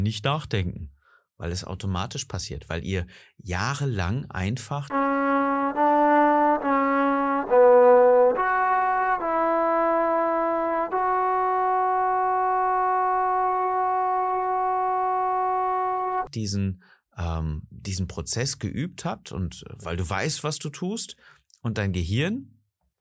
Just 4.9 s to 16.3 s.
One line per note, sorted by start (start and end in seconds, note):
4.90 5.75 C#4
5.75 6.60 D4
6.61 7.46 C#4
7.49 8.35 B3
8.36 9.19 F#4
9.19 10.91 E4
10.91 16.26 F#4